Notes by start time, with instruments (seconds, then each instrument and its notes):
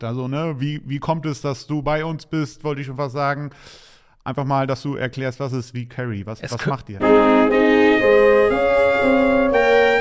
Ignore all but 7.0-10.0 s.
7.00 tuba G#3, viola C4, horn D#4, trumpet G#4
7.49 tuba C4, viola D#4, horn G#4, trumpet D#5
8.00 tuba G#3, viola G#4, horn C5
8.49 tuba C#4, horn C#5, trumpet F5
9.02 tuba C4
9.51 tuba A#3, viola A#4, trumpet G5